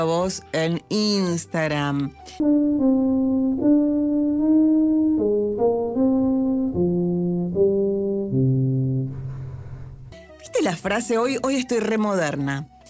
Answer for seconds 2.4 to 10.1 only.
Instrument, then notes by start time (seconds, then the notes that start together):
tuba
2.40 D4
2.78 C4
3.61 D4
4.38 D#4
5.17 G#3
5.58 A#3
5.94 C4
6.73 F3
7.54 G3
8.31 C3